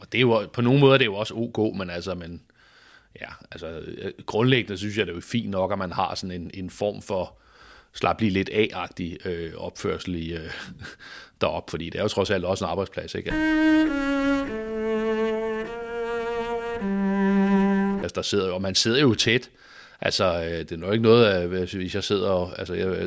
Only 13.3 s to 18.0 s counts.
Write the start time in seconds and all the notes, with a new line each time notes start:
13.30 D#4
13.87 C#4
14.48 A3
15.65 A#3
16.80 G3